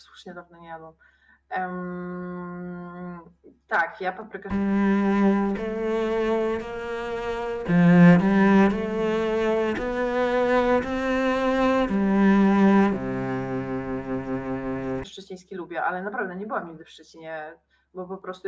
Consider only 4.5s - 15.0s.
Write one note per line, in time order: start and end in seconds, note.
4.50 5.55 G3
5.57 6.60 A3
6.60 7.65 A#3
7.68 8.19 F3
8.19 8.71 G3
8.71 9.76 A3
9.77 10.83 B3
10.83 11.88 C4
11.88 12.93 G3
12.93 15.03 C3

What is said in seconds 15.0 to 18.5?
szczeciński lubię, ale naprawdę nie byłam nigdy w Szczecinie, bo po prostu